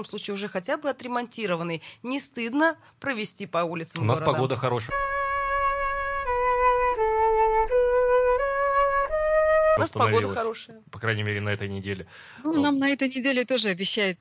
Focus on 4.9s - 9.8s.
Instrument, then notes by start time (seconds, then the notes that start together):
flute
4.90 C#5
6.25 B4
6.96 A4
7.69 B4
8.38 C#5
9.09 D#5